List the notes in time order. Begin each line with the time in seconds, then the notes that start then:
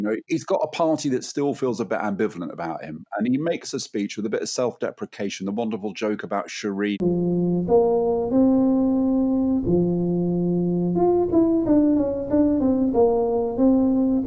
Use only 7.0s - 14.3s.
7.00 F3
7.67 A#3
8.31 C4
9.66 F3
10.95 F4
11.32 E4
11.66 D4
11.96 C#4
12.30 D4
12.60 C4
12.93 A#3
13.57 C4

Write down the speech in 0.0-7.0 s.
You know, he's got a party that still feels a bit ambivalent about him. And he makes a speech with a bit of self deprecation, the wonderful joke about Cherie